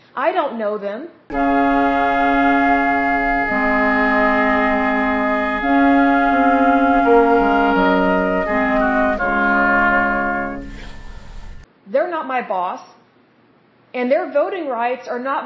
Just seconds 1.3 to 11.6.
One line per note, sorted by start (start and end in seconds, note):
1.30 3.44 C#3
1.30 3.47 C#4
1.30 7.03 G#4
1.30 3.46 F5
3.46 5.61 G#3
3.46 5.60 C4
3.46 5.61 D#5
5.60 8.46 C#4
5.60 6.30 C#4
5.60 7.75 F5
6.30 7.02 C4
7.04 7.39 A#3
7.04 8.46 A#4
7.39 7.74 G#3
7.74 8.46 F#3
7.74 9.17 D#5
8.46 9.18 G#3
8.46 9.18 C4
8.46 8.80 G#4
8.80 9.15 F#4
9.17 10.64 C#3
9.17 10.61 G#3
9.17 10.60 F4
9.17 10.61 C#5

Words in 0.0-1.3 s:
I don't know them.